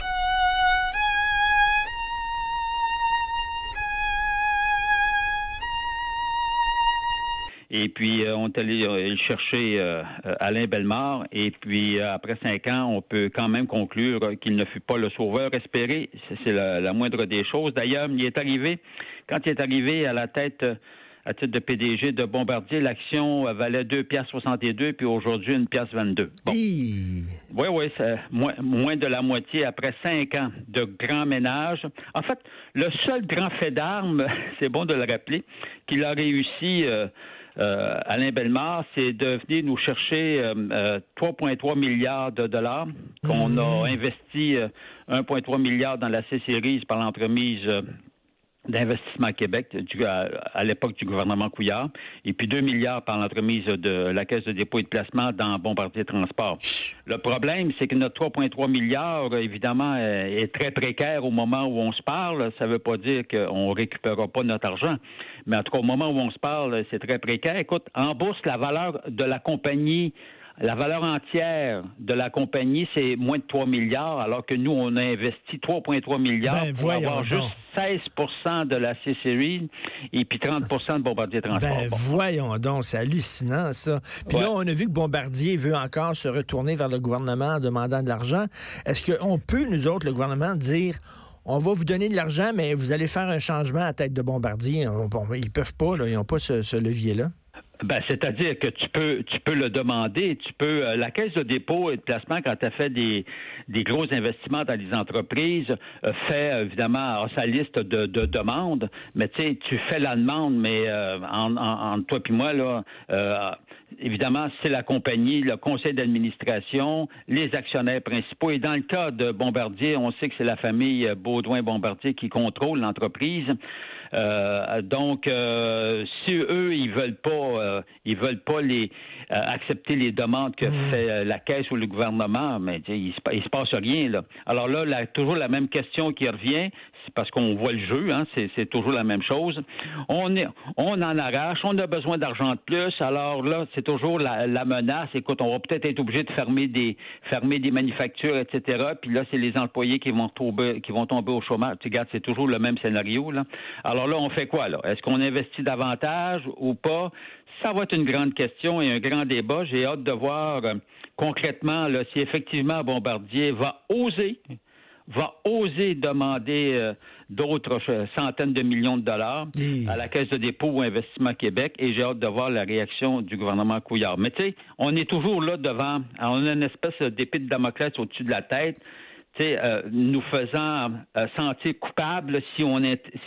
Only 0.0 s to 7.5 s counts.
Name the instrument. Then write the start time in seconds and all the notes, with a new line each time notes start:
violin
0.00 F#5
0.93 G#5
1.86 A#5
3.75 G#5
5.60 A#5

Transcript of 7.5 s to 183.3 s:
et puis on est allé chercher Alain Bellemare, et puis après cinq ans, on peut quand même conclure qu'il ne fut pas le sauveur espéré. C'est la, la moindre des choses. D'ailleurs, il est arrivé, quand il est arrivé à la tête à titre de PDG de Bombardier, l'action valait 2 pièces 62 puis aujourd'hui une pièce 22. Bon. Oui, oui, c'est moins, moins de la moitié après cinq ans de grand ménage. En fait, le seul grand fait d'armes, c'est bon de le rappeler, qu'il a réussi euh, euh, Alain Bellemare, c'est de venir nous chercher 3,3 euh, milliards de dollars qu'on a mmh. investi 1,3 milliard dans la C-Series par l'entremise d'investissement Québec du, à, l'époque du gouvernement Couillard, et puis 2 milliards par l'entremise de la Caisse de dépôt et de placement dans Bombardier Transport. Le problème, c'est que notre 3,3 milliards, évidemment, est très précaire au moment où on se parle. Ça ne veut pas dire qu'on ne récupérera pas notre argent, mais en tout cas, au moment où on se parle, c'est très précaire. Écoute, en bourse, la valeur de la compagnie la valeur entière de la compagnie, c'est moins de 3 milliards, alors que nous, on a investi 3,3 milliards ben, pour avoir juste 16% de la C-Series et puis 30 de Bombardier Transport. Ben, voyons donc, c'est hallucinant, ça. Puis là, on a vu que Bombardier veut encore se retourner vers le gouvernement en demandant de l'argent. Est-ce qu'on peut, nous autres, le gouvernement, dire on va vous donner de l'argent, mais vous allez faire un changement à tête de Bombardier? Bon, ils peuvent pas, là, ils n'ont pas ce levier-là. Ben, c'est-à-dire que tu peux, tu peux le demander. Tu peux, euh, la caisse de dépôt et de placement, quand tu as fait des, des gros investissements dans les entreprises, euh, fait évidemment sa liste de, de demandes. Mais tu sais, tu fais la demande, mais euh, en, en, toi puis moi là, évidemment, c'est la compagnie, le conseil d'administration, les actionnaires principaux. Et dans le cas de Bombardier, on sait que c'est la famille Baudouin-Bombardier qui contrôle l'entreprise. Euh, donc, euh, si eux, ils veulent pas, euh, ils veulent pas les accepter les demandes que mmh. fait la caisse ou le gouvernement, mais il, il se passe rien là. Alors là, là, toujours la même question qui revient, parce qu'on voit le jeu, hein, c'est toujours la même chose. On est, on en arrache, on a besoin d'argent de plus. Alors là, c'est toujours la, menace. Écoute, on va peut-être être obligé de fermer des, fermer des manufactures, etc. Puis là, c'est les employés qui vont tomber, qui vont tomber au chômage. Tu regardes, c'est toujours le même scénario là. Alors là, on fait quoi là? Est-ce qu'on investit davantage ou pas? Ça va être une grande question et un grand débat. J'ai hâte de voir euh, concrètement là, si effectivement Bombardier va oser va oser demander euh, d'autres centaines de millions de dollars à la Caisse de dépôt ou Investissement Québec et j'ai hâte de voir la réaction du gouvernement Couillard. Mais tu sais, on est toujours là devant, on a une espèce d'épée de Damoclès au-dessus de la tête. sais, euh, nous faisant euh, sentir coupables si on est,